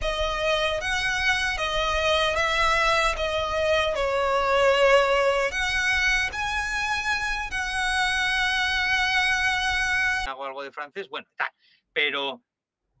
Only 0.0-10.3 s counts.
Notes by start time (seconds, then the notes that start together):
0.01 D#5
0.80 F#5
1.57 D#5
2.36 E5
3.16 D#5
3.95 C#5
5.50 F#5
6.32 G#5
7.50 F#5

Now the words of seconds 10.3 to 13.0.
hago algo de francés, bueno, tal. Pero